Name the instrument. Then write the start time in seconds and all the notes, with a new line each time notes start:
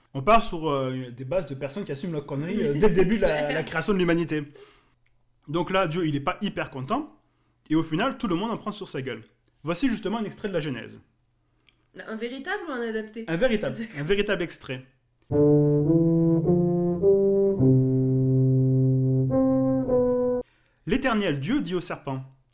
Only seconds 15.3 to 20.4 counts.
tuba
15.31 D3
15.85 E3
16.45 F3
17.01 G3
17.58 C3
19.30 C4
19.88 B3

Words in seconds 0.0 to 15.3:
On part sur euh, des bases de personnes qui assument leur connerie dès le début de la, la création de l'humanité. Donc là, Dieu, il est pas hyper content. Et au final, tout le monde en prend sur sa gueule. Voici justement un extrait de la Genèse. Un véritable ou un adapté Un véritable, un véritable extrait.